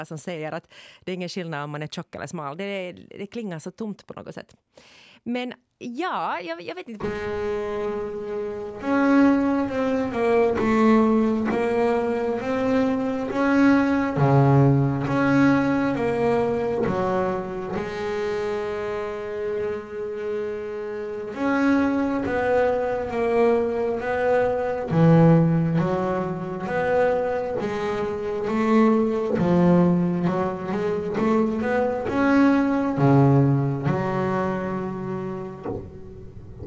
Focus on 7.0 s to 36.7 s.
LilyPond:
\new Staff \with { instrumentName = "double bass" } { \time 4/4 \tempo 4 = 67 gis2 cis'4 c'8 ais8 | a4 ais4 c'4 cis'4 | cis4 cis'4 ais4 fis4 | gis1 |
cis'4 b4 ais4 b4 | e4 fis4 b4 gis4 | a4 f4 fis8 gis8 a8 b8 | cis'4 cis4 fis2 | }